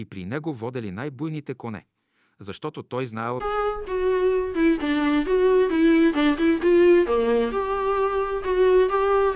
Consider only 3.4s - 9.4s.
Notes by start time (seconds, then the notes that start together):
3.40 G#4
3.87 F#4
4.55 E4
4.80 D4
5.26 F#4
5.69 E4
6.13 D4
6.37 E4
6.62 F4
7.06 A#3
7.51 G4
8.43 F#4
8.89 G4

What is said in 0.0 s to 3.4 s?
при него водели най-буйните коне, защото той знаел